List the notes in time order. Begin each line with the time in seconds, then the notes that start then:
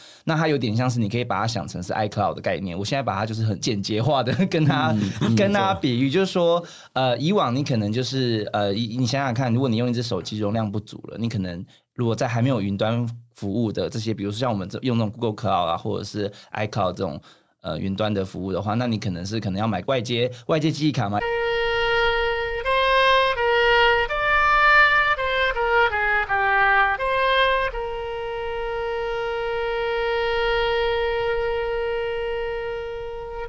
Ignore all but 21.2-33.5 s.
21.20 A#4
22.64 C5
23.36 A#4
24.08 D5
25.17 C5
25.54 A#4
25.90 G#4
26.28 G4
26.98 C5
27.72 A#4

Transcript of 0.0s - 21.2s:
那它有点像是你可以把它想成是 iCloud 的概念。我现在把它就是很简洁化的跟它跟大家比喻，就是说，呃，以往你可能就是呃，你想想看，如果你用一只手机容量不足了，你可能如果在还没有云端服务的这些，比如说像我们这用那种 Google Cloud 啊，或者是 iCloud 这种。呃，云端的服务的话，那你可能是可能要买外接外接记忆卡嘛？